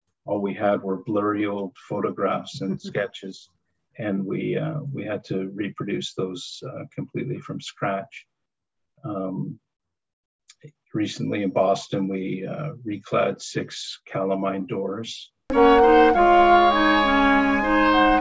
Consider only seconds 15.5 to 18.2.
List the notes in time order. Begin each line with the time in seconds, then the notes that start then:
15.50 A#3 C#4 C#5 F#5
15.82 D#4 C5
16.14 G#3 F4 C#5 F5
16.70 D#4 G#5
17.03 C#4
17.61 D#4 C5
17.91 F#5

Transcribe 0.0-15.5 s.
All we had were blurry old photographs and sketches, and we uh, we had to reproduce those uh, completely from scratch. Um, recently in Boston, we uh, reclad six Kalamein doors